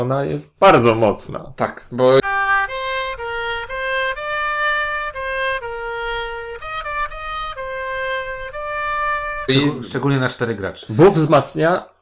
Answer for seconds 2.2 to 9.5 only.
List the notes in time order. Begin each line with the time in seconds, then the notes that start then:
2.22 G4
2.67 C5
3.18 A#4
3.69 C5
4.15 D5
5.14 C5
5.61 A#4
6.60 D#5
6.83 D5
7.09 D#5
7.55 C5
8.52 D5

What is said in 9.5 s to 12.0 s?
i, Szczeg- Szczególnie na cztery graczy. bo wzmacnia